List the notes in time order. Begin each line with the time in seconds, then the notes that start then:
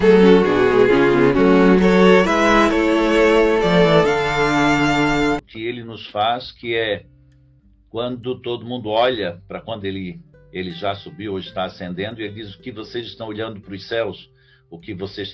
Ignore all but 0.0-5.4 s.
0.00 F#3 A3 G#4 A4
0.20 C#4 F#4
0.44 B2 D4 G#4
0.67 G#3
0.88 C#3 C#4 F4
1.12 B3
1.33 F#3 A3 C#4 F#4
1.78 F#4 A4 C#5
2.23 G#3 E4 B4 E5
2.69 A3 A4 C#5
3.61 F3 A3 D5
3.85 E3
4.03 D3 D4 F5